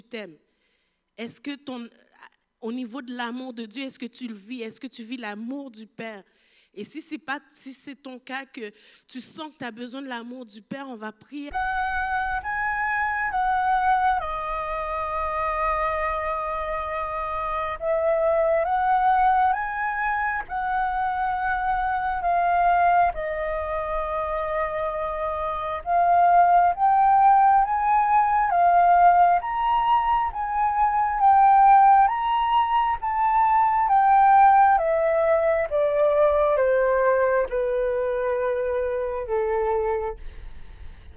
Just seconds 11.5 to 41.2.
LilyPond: \new Staff \with { instrumentName = "flute" } { \time 4/4 \tempo 4 = 67 fis''4 gis''4 fis''4 dis''4~ | dis''2. e''4 | fis''4 gis''4 fis''2 | f''4 dis''2. |
f''4 g''4 gis''4 f''4 | ais''4 gis''4 g''4 ais''4 | a''4 g''4 e''4 d''4 | c''4 b'2 a'4 | }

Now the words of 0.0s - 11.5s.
t'aimes? Est-ce que ton, au niveau de l'amour de Dieu, est-ce que tu le vis? Est-ce que tu vis l'amour du Père? Et si c'est pas, si c'est ton cas que tu sens que tu as besoin de l'amour du Père, on va prier